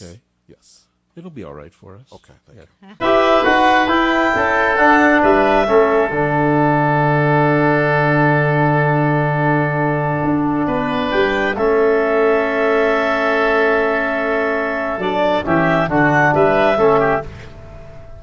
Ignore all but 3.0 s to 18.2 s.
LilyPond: <<
  \new Staff \with { instrumentName = "clarinet" } { \time 4/4 \tempo 4 = 135 e''4 fis''4 g''2 | fis''4 e''2 fis''4~ | fis''1~ | fis''1~ |
fis''2~ fis''16 g''4 e''8.~ | e''1~ | e''2. d''4 | e''4 fis''4 e''2 | }
  \new Staff \with { instrumentName = "oboe" } { \time 4/4 b'2. a'4~ | a'4 b'4 a'2~ | a'1~ | a'1~ |
a'4~ a'16 b'2 a'8.~ | a'1~ | a'1 | g'4 fis'4 b'4 a'8 g'8 | }
  \new Staff \with { instrumentName = "trombone" } { \time 4/4 g'4 fis'4 e'2 | d'2 cis'4 d'4~ | d'1~ | d'1~ |
d'2.~ d'16 cis'8.~ | cis'1~ | cis'2. d'4 | cis'4 d'2 cis'4 | }
  \new Staff \with { instrumentName = "tuba" } { \time 4/4 e'4 dis'4 e'4 cis'4 | d'4 g4 a4 d4~ | d1~ | d1~ |
d16 d'4 b4 g4 a8.~ | a1~ | a2. fis4 | e4 d4 g4 a4 | }
>>